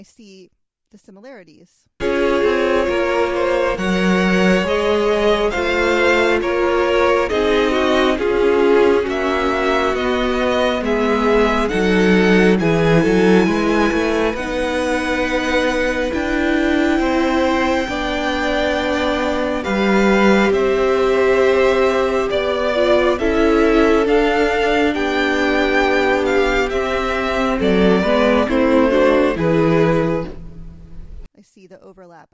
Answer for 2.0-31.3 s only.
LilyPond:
<<
  \new Staff \with { instrumentName = "violin" } { \time 4/4 \tempo 4 = 68 cis''2 fis''4 dis''4 | f''4 cis''4 dis''4 gis'4 | e''4 dis''4 e''4 fis''4 | gis''2 fis''2 |
g''1 | f''4 e''2 d''4 | e''4 f''4 g''4. f''8 | e''4 d''4 c''4 b'4 | }
  \new Staff \with { instrumentName = "violin" } { \time 4/4 gis'4 ais'8 c''8 cis''2 | c''4 ais'4 gis'8 fis'8 f'4 | fis'2 gis'4 a'4 | gis'8 a'8 b'2.~ |
b'4 c''4 d''2 | b'4 c''2 d''4 | a'2 g'2~ | g'4 a'8 b'8 e'8 fis'8 gis'4 | }
  \new Staff \with { instrumentName = "viola" } { \time 4/4 f'2 ais'4 gis'4 | f'2 dis'4 cis'4~ | cis'4 b2 dis'4 | e'2 dis'2 |
e'2 d'2 | g'2.~ g'8 f'8 | e'4 d'2. | c'4. b8 c'8 d'8 e'4 | }
  \new Staff \with { instrumentName = "cello" } { \time 4/4 cis'8 c'8 ais4 fis4 gis4 | a4 ais4 c'4 cis'4 | ais4 b4 gis4 fis4 | e8 fis8 gis8 a8 b2 |
d'4 c'4 b2 | g4 c'2 b4 | cis'4 d'4 b2 | c'4 fis8 gis8 a4 e4 | }
>>